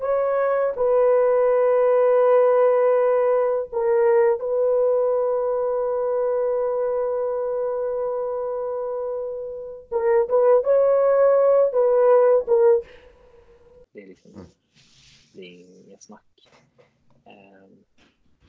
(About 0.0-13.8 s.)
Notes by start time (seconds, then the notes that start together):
0.00 C#5
0.76 B4
3.72 A#4
4.39 B4
9.91 A#4
10.28 B4
10.63 C#5
11.72 B4
12.47 A#4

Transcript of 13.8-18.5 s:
Det är liksom, Det är inget snack. Ehm,